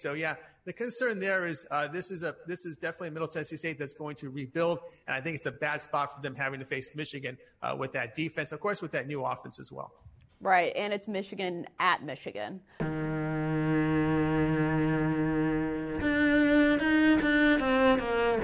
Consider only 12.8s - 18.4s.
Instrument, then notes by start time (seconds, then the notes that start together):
cello
12.80 D#3
16.00 D4
16.79 D#4
17.21 D4
17.59 C4
17.98 A#3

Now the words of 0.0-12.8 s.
So yeah, the concern there is uh, this is a this is definitely a Middle Tennessee State that's going to rebuild, and I think it's a bad spot for them having to face Michigan uh, with that defense, of course, with that new offense as well. Right, and it's Michigan at Michigan